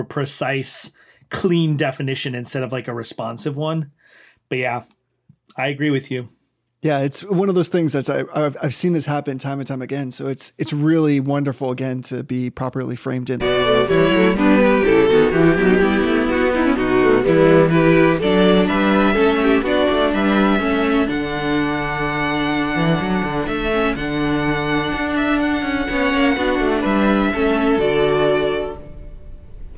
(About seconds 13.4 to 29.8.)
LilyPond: <<
  \new Staff \with { instrumentName = "violin" } { \time 4/4 \tempo 4 = 125 d''4 cis''4 b'4 a'4 | g'2 fis'8 e'8 fis'4 | e'4 b'4 d''4 e''4~ | e''4 d''4 e''2 |
fis''1~ | fis''4 e''4 fis''2~ | fis''8 e''8 fis''2. | e''2 d''2 | }
  \new Staff \with { instrumentName = "violin" } { \time 4/4 fis'4 e'4 d'8 g'4 fis'8~ | fis'8 e'16 dis'16 e'4. dis'16 cis'16 dis'4 | b4 g'4 a'4 b'4 | a'8 g'8 fis'4 b'4 a'4~ |
a'1~ | a'1~ | a'2 cis''4 fis'4 | b'4 a'2. | }
  \new Staff \with { instrumentName = "viola" } { \time 4/4 b8 a8 g8 a8 b4 e'8 b8 | e8 b,8 b2~ b8 a8 | g4 e'4 d'2 | cis'4 d'2 cis'4 |
d'1~ | d'4. cis'8 d'2~ | d'2 cis'4 d'4~ | d'4 cis'4 fis'2 | }
  \new Staff \with { instrumentName = "cello" } { \time 4/4 b,4 e8 fis8 g4 cis8 dis8 | e8 fis8 g8 a8 b4 b,4 | e2 fis4 g4 | a4 b8 a8 g4 a4 |
d2.~ d8 e8 | fis8 d8 a4 d2 | d'4. cis'8 b8 ais8 b8 a8 | g4 a4 d2 | }
>>